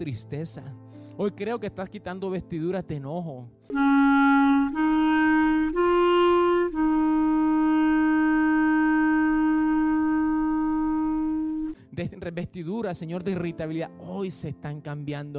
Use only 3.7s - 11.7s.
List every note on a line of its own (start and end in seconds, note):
3.70 4.70 C#4
4.71 5.71 D#4
5.72 6.70 F4
6.70 11.70 D#4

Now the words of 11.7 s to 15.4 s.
de vestiduras, Señor, de irritabilidad. Hoy se están cambiando